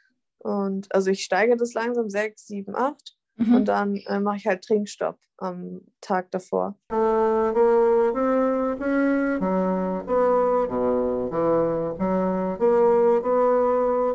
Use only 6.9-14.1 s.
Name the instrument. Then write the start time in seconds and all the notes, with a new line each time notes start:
bassoon
6.90 A3
7.53 A#3
8.13 C4
8.79 C#4
9.39 F#3
10.06 B3
10.68 B2
11.30 E3
11.98 F#3
12.58 A#3
13.22 B3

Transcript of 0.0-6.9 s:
Und also ich steige das langsam, sechs, sieben, acht. Mhm. Und dann äh, mache ich halt Trinkstopp am Tag davor.